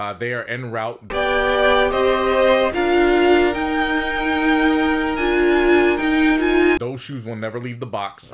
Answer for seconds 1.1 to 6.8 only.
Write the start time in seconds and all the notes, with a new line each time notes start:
1.10 B3 G4 D5 G5
1.91 C4 C5 D#5
2.73 D4 F4 A#4 F5
3.53 D#4 G5
5.16 D4 F4 G#5
5.97 D#4 G5
6.39 F4 G#5